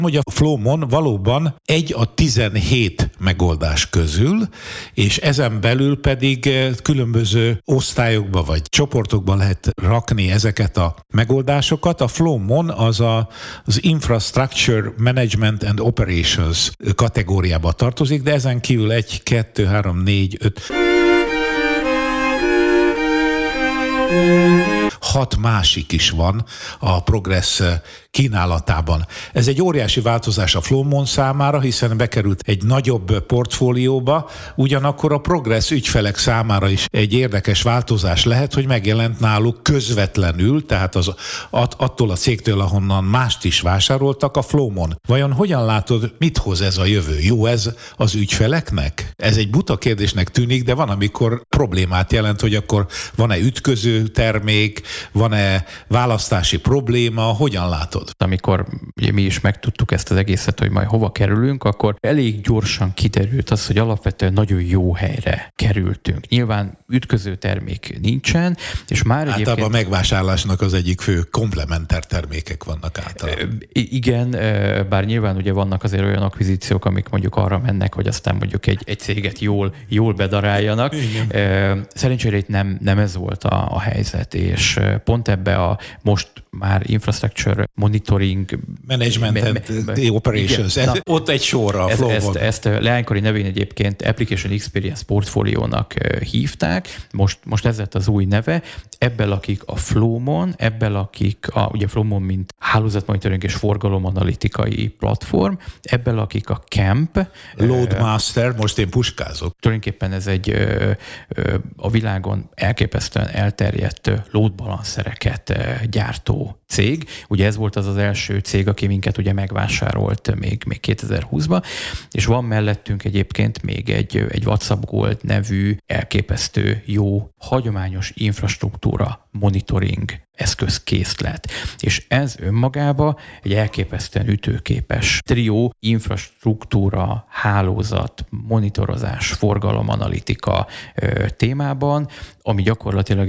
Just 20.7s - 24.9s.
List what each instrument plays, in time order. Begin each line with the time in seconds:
20.70 cello D4, viola F4, violin A#4 F5
21.25 viola D#4, cello D#4, violin G5
21.54 cello D4
21.82 cello C4, violin C5 G#5
22.37 cello D4, viola F4, violin A#4
22.95 viola D#4, cello D#4, violin G5
23.51 cello C4, violin C5
24.07 cello F3, viola F4, violin G#5
24.64 cello G#3, viola D#4